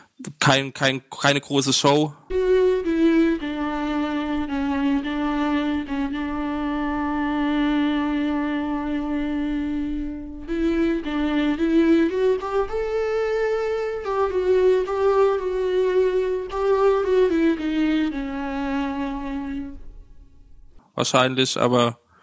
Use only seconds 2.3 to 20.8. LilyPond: \new Staff \with { instrumentName = "viola" } { \time 4/4 \tempo 4 = 110 fis'4 e'4 d'2 | cis'4 d'4. cis'8 d'4~ | d'1~ | d'2. e'4 |
d'4 e'4 fis'8 g'8 a'4~ | a'4. g'8 fis'4 g'4 | fis'2 g'4 fis'8 e'8 | dis'4 cis'2. | }